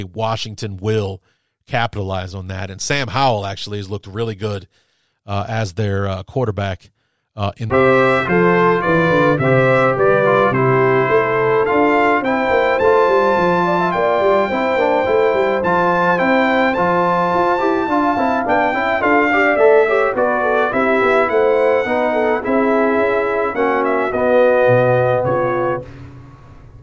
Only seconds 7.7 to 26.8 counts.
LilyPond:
<<
  \new Staff \with { instrumentName = "trumpet" } { \time 4/4 \tempo 4 = 106 e''4 c''4 d''4 e''4 | d''4 c''2 f''4 | g''4 a''2 g''4~ | g''2 a''4 g''4 |
a''2. g''4 | f''4 e''4 d''4 e''4 | fis''2 e''2 | fis''8 e''8 dis''2 cis''4 | }
  \new Staff \with { instrumentName = "horn" } { \time 4/4 c''4 a'4 b'4 c''4 | b'4 g'4 a'2 | c''2~ c''8 d''16 e''16 d''4 | c''1~ |
c''2 f''4. e''8 | a'8 d''4 cis''8 b'8 a'8 g'4 | c''4 b'8 a'8 gis'2 | fis'2. f'4 | }
  \new Staff \with { instrumentName = "trombone" } { \time 4/4 g'4 f'2 g'4~ | g'8 f'8 e'2 f'4 | e'4 f'2. | e'8 d'8 e'4 f'4 e'4 |
f'4. g'8 f'8 e'8 d'8 e'8 | f'8 g'8 a'8 g'8 fis'4 e'4~ | e'4 dis'4 e'2 | cis'4 b2. | }
  \new Staff \with { instrumentName = "tuba" } { \time 4/4 c4 f4 e8 d8 c4 | g4 c4 a4 d'4 | c'8 ais8 a8 g8 f4 ais8 g8 | c'8 ais8 a8 g8 f4 c'4 |
f4 f'8 e'8 d'8 c'8 b8 cis'8 | d'4 a4 b4 c'8 b8 | a4 b4 c'4 cis'4 | ais4 b4 b,4 cis4 | }
>>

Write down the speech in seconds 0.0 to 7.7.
Washington will capitalize on that, and Sam Howell actually has looked really good uh, as their quarterback in